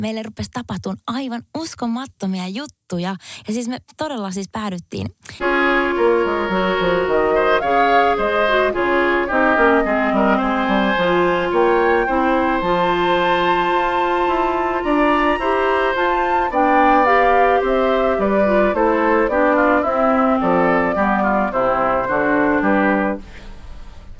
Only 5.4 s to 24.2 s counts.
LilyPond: <<
  \new Staff \with { instrumentName = "flute" } { \time 4/4 \tempo 4 = 108 cis''2. dis''4 | f''4 dis''4 cis''4 dis''4~ | dis''4 gis''2 g''4~ | g''4 a''2.~ |
a''4 ais''2 a''4 | g''4 f''4 e''4 d''4 | c''4 d''4 e''4 d''4~ | d''4 c''2 b'4 | }
  \new Staff \with { instrumentName = "oboe" } { \time 4/4 gis'4 ais'2~ ais'8 c''8 | cis''4 c''4 gis'4 g'4 | gis'8 ais'8 c''2 cis''4 | c''1~ |
c''4 d''4 c''2 | d''2 c''4 b'4 | a'4 g'8 f'8 e'4 a'4 | g'8 f'8 e'4 fis'4 g'4 | }
  \new Staff \with { instrumentName = "clarinet" } { \time 4/4 f'2 fis'2 | gis'4. fis'8 f'4 dis'8 cis'8 | c'2 f'2 | e'4 f'2.~ |
f'2 g'4 f'4 | d'4 g'2~ g'8 f'8 | e'4 d'4 c'2 | b4 c'4 d'2 | }
  \new Staff \with { instrumentName = "bassoon" } { \time 4/4 cis'4 ais8 gis8 fis8 f8 dis4 | cis4 gis4 cis4 c'8 ais8 | gis8 g8 gis8 g8 f4 ais4 | c'4 f2 f'4 |
e'4 d'4 e'4 f'4 | b2 c'4 g4 | a4 b4 c'4 f4 | g4 c4 d4 g4 | }
>>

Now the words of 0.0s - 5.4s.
meille rupesi tapahtumaan aivan uskomattomia juttuja. Ja siis me todella siis päädyttiin,